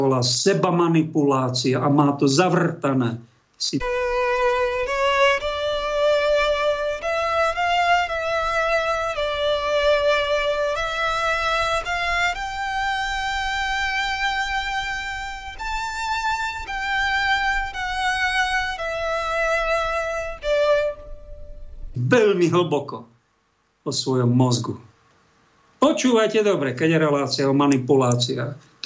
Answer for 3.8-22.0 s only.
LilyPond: \new Staff \with { instrumentName = "violin" } { \time 4/4 \tempo 4 = 112 b'2 cis''4 d''4~ | d''2 e''4 f''4 | e''2 d''2~ | d''4 e''2 f''4 |
g''1~ | g''2 a''2 | g''2 fis''2 | e''2. d''4 | }